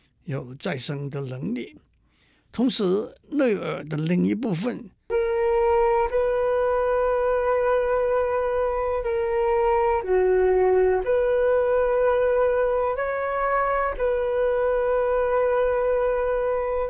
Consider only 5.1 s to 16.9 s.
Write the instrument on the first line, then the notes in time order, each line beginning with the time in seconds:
flute
5.10 A#4
6.10 B4
9.03 A#4
10.03 F#4
11.04 B4
12.96 C#5
13.97 B4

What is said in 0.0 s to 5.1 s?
有再生的能力。同时，内耳的另一部分